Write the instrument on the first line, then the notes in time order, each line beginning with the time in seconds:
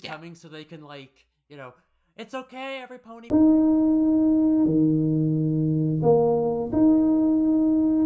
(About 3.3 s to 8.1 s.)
tuba
3.30 D#4
4.65 D#3
6.02 A#3
6.72 D#4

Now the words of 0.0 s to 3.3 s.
Yeah. coming so they can like, you know, it's okay, every pony.